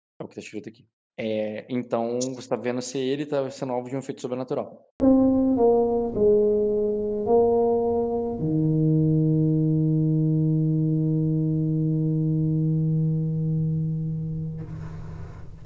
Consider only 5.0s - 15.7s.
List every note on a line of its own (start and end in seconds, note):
5.00 5.57 C4
5.57 6.13 A#3
6.15 7.25 G#3
7.25 8.39 A#3
8.39 14.62 D#3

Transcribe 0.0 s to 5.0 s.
É o que tá escrito aqui. É, então, você tá vendo se ele tá sendo alvo de um efeito sobrenatural.